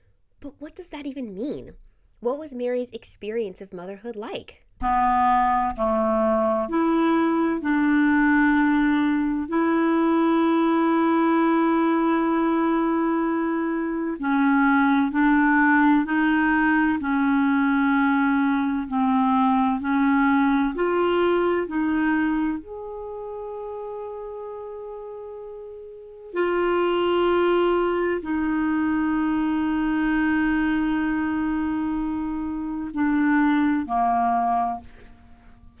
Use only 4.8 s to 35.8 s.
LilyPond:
\new Staff \with { instrumentName = "clarinet" } { \time 4/4 \tempo 4 = 64 b4 a4 e'4 d'4~ | d'4 e'2.~ | e'2 cis'4 d'4 | dis'4 cis'2 c'4 |
cis'4 f'4 dis'4 gis'4~ | gis'2. f'4~ | f'4 dis'2.~ | dis'2 d'4 ais4 | }